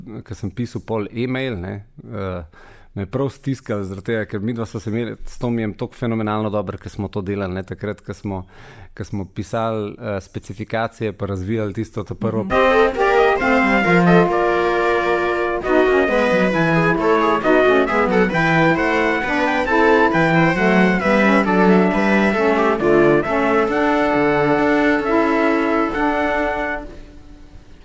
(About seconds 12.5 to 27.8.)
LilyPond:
<<
  \new Staff \with { instrumentName = "trumpet" } { \time 4/4 \tempo 4 = 134 dis''4 d''8 dis''8 f''4. dis''8 | d''2. dis''4~ | dis''4 gis''4 cis''4 dis''4 | e''8 fis''8 g''4 fis''4. g''8 |
a''4 g''4 fis''4 e''4 | d''8 e''2~ e''8 d''4 | e''4 fis''2. | e''2 fis''2 | }
  \new Staff \with { instrumentName = "viola" } { \time 4/4 g'8 a'8 ais'4 c''4 ais'8 a'8 | ais'2. fis'4 | b'4. gis'8 a'8 gis'8 fis'4 | gis'8 a'8 b'4 c''4 b'4 |
a'4 b'8 c''4. b'4 | a'4 b'4 a'8 g'8 f'4 | a'1~ | a'1 | }
  \new Staff \with { instrumentName = "saxophone" } { \time 4/4 c'4 g'4 c'4 f'4~ | f'2. dis'8 cis'8 | b4 e'2 dis'8 cis'8 | b4 e'2 d'4 |
e'2 a4 b8 cis'8 | d'2 cis'4 a4 | cis'4 d'2. | e'2 d'2 | }
  \new Staff \with { instrumentName = "cello" } { \time 4/4 c'4 ais4 a8 g8 f4 | ais2. b8 ais8 | gis8 fis8 e4 a4 b8 a8 | gis8 fis8 e4 a4 b4 |
c'4 e4 fis4 g4 | fis4 g4 a4 d4 | a4 d'4 d4 d'4 | cis'2 d'2 | }
>>